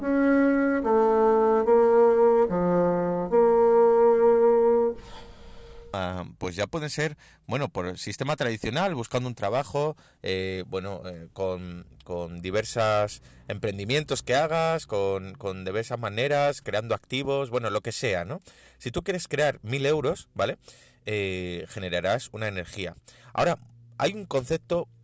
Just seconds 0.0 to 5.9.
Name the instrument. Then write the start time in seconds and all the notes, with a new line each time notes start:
bassoon
0.00 C#4
0.83 A3
1.64 A#3
2.48 F3
3.29 A#3